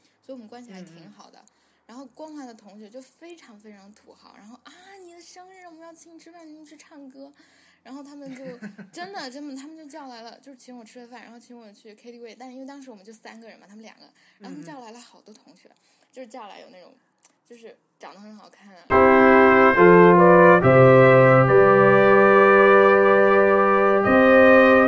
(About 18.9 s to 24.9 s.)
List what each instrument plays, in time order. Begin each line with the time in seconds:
18.90 tuba C4, trombone E4, horn G4, trumpet C5
19.76 tuba F3, trombone F4, horn A4
20.16 horn B4, trumpet D5
20.61 tuba C3, trombone G4, horn C5, trumpet E5
21.47 tuba G3, horn B4, trumpet D5
24.03 tuba C4, horn C5, trumpet D#5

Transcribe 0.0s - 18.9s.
所以我们关系还挺好的。然后光华的同学就非常非常土豪，然后啊，你的生日我们要请你吃饭，你们去唱歌，然后他们就 真的真的他们就叫来了，就是请我吃了饭，然后请我去 KTV，但是因为当时我们就三个人嘛，他们两个，然后他们叫来了好多同学，就是叫来有那种就是长得很好看